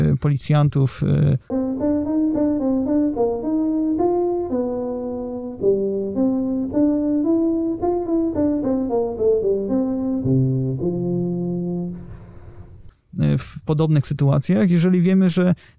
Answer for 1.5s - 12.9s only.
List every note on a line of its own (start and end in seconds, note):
1.50 1.77 C4
1.79 2.05 D4
2.05 2.32 D#4
2.34 2.59 D4
2.59 2.85 C4
2.85 3.13 D4
3.16 3.42 A#3
3.42 3.97 D#4
3.98 4.49 F4
4.49 5.58 B3
5.61 6.15 G3
6.15 6.69 C4
6.73 7.23 D4
7.23 7.78 E4
7.82 8.05 F4
8.05 8.33 E4
8.35 8.62 D4
8.63 8.89 C4
8.89 9.16 A#3
9.18 9.42 A3
9.42 9.68 G3
9.68 10.23 C4
10.23 10.78 C3
10.80 11.89 F3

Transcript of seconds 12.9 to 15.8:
w podobnych sytuacjach, jeżeli wiemy, że